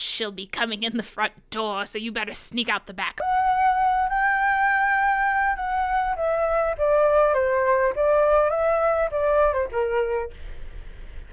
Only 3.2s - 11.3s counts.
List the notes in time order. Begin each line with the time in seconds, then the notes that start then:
3.20 F#5
4.09 G5
5.56 F#5
6.16 E5
6.78 D5
7.33 C5
7.95 D5
8.50 E5
9.11 D5
9.53 C5
9.71 A#4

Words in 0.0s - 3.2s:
She'll be coming in the front door, so you better sneak out the back.